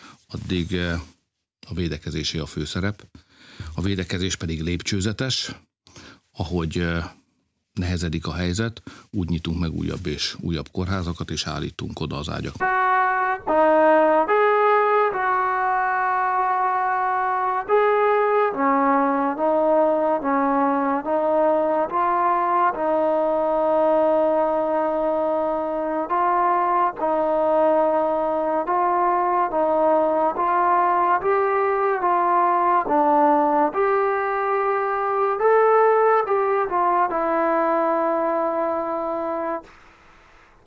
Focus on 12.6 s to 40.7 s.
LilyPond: \new Staff \with { instrumentName = "trombone" } { \time 4/4 \tempo 4 = 71 fis'4 dis'4 gis'4 fis'4~ | fis'2 gis'4 cis'4 | dis'4 cis'4 dis'4 f'4 | dis'1 |
f'4 dis'2 f'4 | dis'4 f'4 g'4 f'4 | d'4 g'2 a'4 | g'8 f'8 e'2. | }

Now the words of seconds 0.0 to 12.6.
addig a védekezésé a főszerep. A védekezés pedig lépcsőzetes, ahogy nehezedik a helyzet, úgy nyitunk meg újabb és újabb kórházakat, és állítunk oda az ágyak